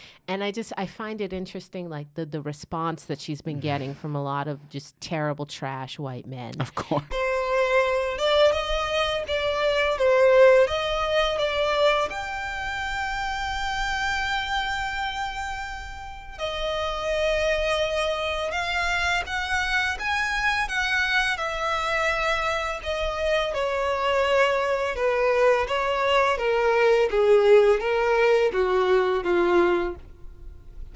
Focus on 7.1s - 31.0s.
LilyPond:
\new Staff \with { instrumentName = "violin" } { \time 4/4 \tempo 4 = 84 c''4. d''8 dis''4 d''4 | c''4 dis''4 d''4 g''4~ | g''1~ | g''4 dis''2. |
f''4 fis''4 gis''4 fis''4 | e''2 dis''4 cis''4~ | cis''4 b'4 cis''4 ais'4 | gis'4 ais'4 fis'4 f'4 | }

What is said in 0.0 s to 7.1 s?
and i just i find it interesting like the the response that she's been getting from a lot of just terrible trash white men Of course.